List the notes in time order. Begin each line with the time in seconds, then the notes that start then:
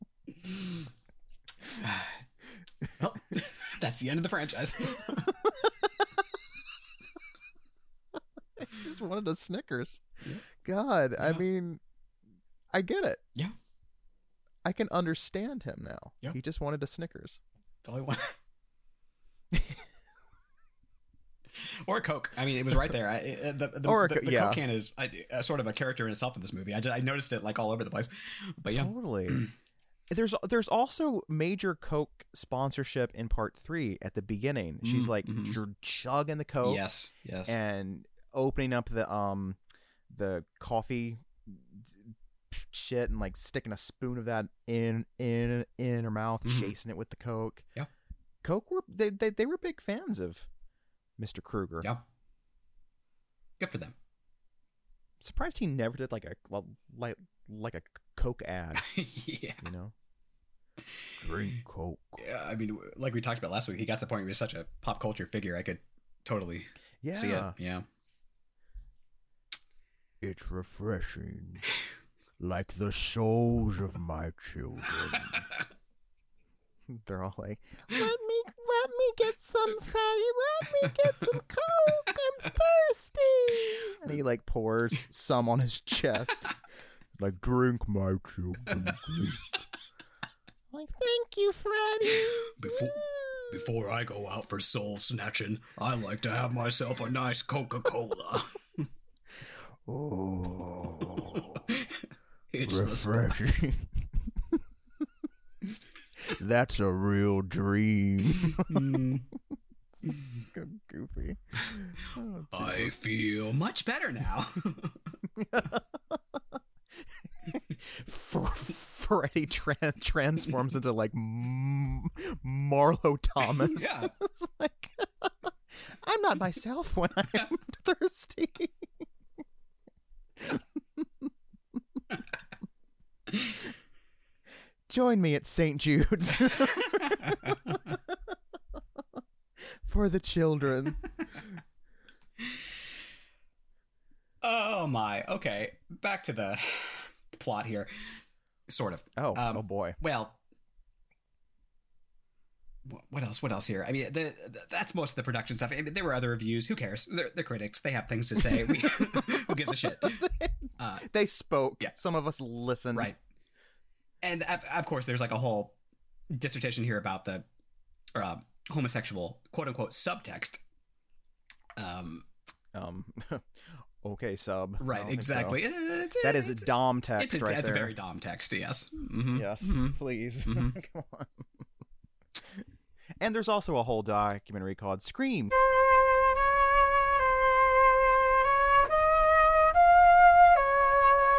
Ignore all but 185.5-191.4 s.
185.50 C5
186.35 C#5
187.19 C5
188.43 C#5
188.88 D#5
189.73 F5
190.56 C#5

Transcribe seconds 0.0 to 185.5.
Well, that's the end of the franchise. He just wanted a Snickers. God, I mean, I get it. Yeah. I can understand him now. Yeah. He just wanted a Snickers. That's all I want. or Coke. I mean, it was right there. I, uh, the the, Or a the, the yeah. Coke can is uh, uh, sort of a character in itself in this movie. I, just, I noticed it like all over the place. But yeah, Totally. there's there's also major Coke sponsorship in part three at the beginning. She's Mm, like mhm. you're chugging the Coke yes, yes. and opening up the um the coffee shit and like sticking a spoon of that in in in her mouth, Mhm. chasing it with the coke. Yeah. Coke were they they, they were big fans of Mr. Krueger. Yep. Good for them. Surprised he never did like a like like a Coke ad, yeah. you know. Drink Coke. Yeah, I mean, like we talked about last week, he got to the point where he was such a pop culture figure. I could totally Yeah. see it. Yeah. It's refreshing, like the souls of my children. They're all like, "Let me, let me get some fatty. Let me get some coke. I'm thirsty." And he like pours some on his chest. like, drink, my children. Like, thank you, Freddy. Before before I go out for soul snatching, I like to have myself a nice Coca Cola. Oh, It's the refreshing. That's a real dream. Mm-hmm. Goofy. Oh, I feel much better now. F- Freddy tran transforms into like M- Marlo Thomas. yeah. Like, I'm not myself when I'm thirsty. Join me at St. Jude's for the children. Oh my. Okay. Back to the plot here. Sort of. Oh, Um, oh boy. Well, what else? What else here? I mean, the, the, that's most of the production stuff. I mean, there were other reviews. Who cares? They're, they're critics. They have things to say. We, who gives a shit? Uh, They spoke. Yeah. Some of us listened. right. And of, course, there's like a whole dissertation here about the uh, homosexual quote unquote subtext. Um, Um, okay, sub. Right. Exactly. so. It's- That is a Dom text It's a, right it's there. a very Dom text. Yes. Mhm. Yes, Mhm. please. Mhm. Come on. and there's also a whole documentary called Scream